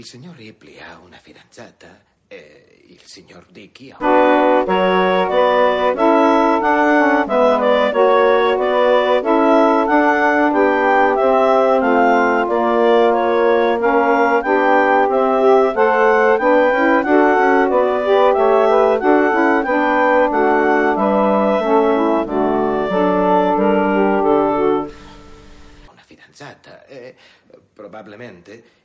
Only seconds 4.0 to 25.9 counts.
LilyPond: <<
  \new Staff \with { instrumentName = "clarinet" } { \time 4/4 \tempo 4 = 92 b'4 cis''4 d''4 e''4 | fis''4 e''8 d''8 cis''4 d''4 | e''4 fis''4 g''4 e''4 | f''4 d''4 cis''4 f''4 |
g''4 e''4 fis''4 g''4 | fis''4 d''4 e''4 fis''4 | g''4 fis''4 e''2 | d''2 ais'4 a'4 | }
  \new Staff \with { instrumentName = "saxophone" } { \time 4/4 fis'4 ais'4 b'4 a'4~ | a'4 b'4 cis''4 b'4 | a'2 g'2 | f'2. ais'4 |
g'2 c''4 b'4 | a'4 b'4 cis''8 b'8 a'4 | b'4 fis'4 b'4 a'8 e'8 | fis'4 a'4. g'4 fis'8 | }
  \new Staff \with { instrumentName = "saxophone" } { \time 4/4 d'4 fis'2 e'4 | d'8 cis'8 b4 fis'2 | e'4 d'2 c'4~ | c'4 ais2 cis'4 |
d'4 c'8 g'8 a'4 d'8 e'8 | fis'4. g'4. fis'8 e'8 | d'2. cis'4 | a4 d'2. | }
  \new Staff \with { instrumentName = "bassoon" } { \time 4/4 b4 fis4 b4 cis'4 | d'4 gis4 ais4 b4 | cis'4 d'4 b4 c'4 | a4 ais2. |
b4 c'4 a4 b8 cis'8 | d'8 cis'8 b4 a4 d'8 cis'8 | b4 a4 g4 a4 | d4 fis4 g4 d4 | }
>>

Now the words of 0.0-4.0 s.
signor Ripley ha una fidanzata, e il signor Dicky ha